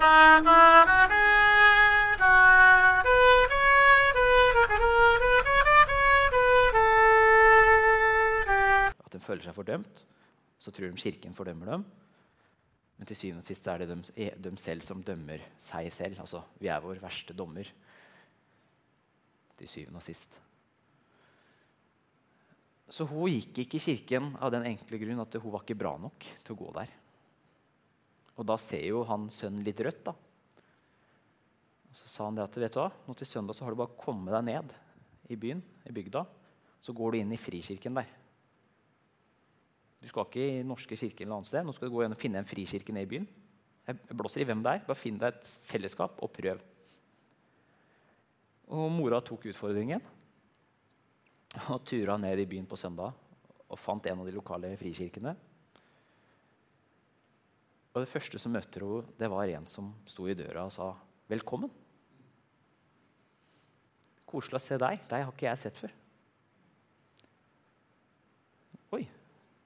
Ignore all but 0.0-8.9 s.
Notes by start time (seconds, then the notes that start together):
0.00 D#4
0.45 E4
0.86 F#4
1.09 G#4
2.19 F#4
3.04 B4
3.49 C#5
4.14 B4
4.54 A#4
4.69 G#4
4.79 A#4
5.20 B4
5.44 C#5
5.64 D5
5.87 C#5
6.31 B4
6.72 A4
8.46 G4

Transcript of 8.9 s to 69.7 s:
At de føler seg fordømt. Så tror de Kirken fordømmer dem. Men til syvende og sist er det dem, de selv som dømmer seg selv. Altså, vi er vår verste dommer til syvende og sist. Så hun gikk ikke i kirken av den enkle grunn at hun var ikke bra nok til å gå der. Og da ser jo han sønnen litt rødt. da. Og så sa han det at vet du hva, nå til søndag så har du bare kommet deg ned i byen, i bygda. Så går du inn i frikirken der. Du skal ikke i norske kirken eller annet sted. Nå skal du gå igjen og finne en frikirke ned i byen. Jeg blåser i hvem det er. Bare finn deg et fellesskap og prøv. Og mora tok utfordringen og tura ned i byen på søndag og fant en av de lokale frikirkene. Og det første som møtte henne, det var en som sto i døra og sa 'velkommen'. Koselig å se deg. Deg har ikke jeg sett før. Oi.